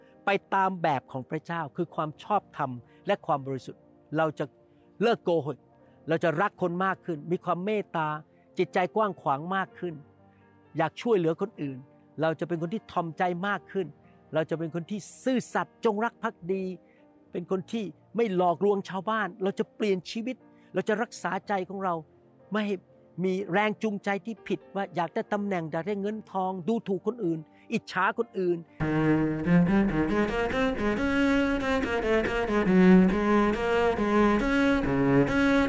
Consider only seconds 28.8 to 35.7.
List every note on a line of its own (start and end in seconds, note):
28.80 29.44 D#3
29.45 29.66 F3
29.67 29.89 G3
29.90 30.09 D#3
30.09 30.28 G#3
30.28 30.50 A#3
30.52 30.74 C4
30.78 30.97 G#3
30.97 31.60 C#4
31.60 31.82 C4
31.84 32.03 A#3
32.03 32.24 A3
32.26 32.47 A#3
32.47 32.65 G#3
32.65 33.09 F#3
33.11 33.53 G#3
33.53 33.97 A#3
33.97 34.40 G#3
34.40 34.83 C#4
34.85 35.27 C#3
35.27 35.69 C#4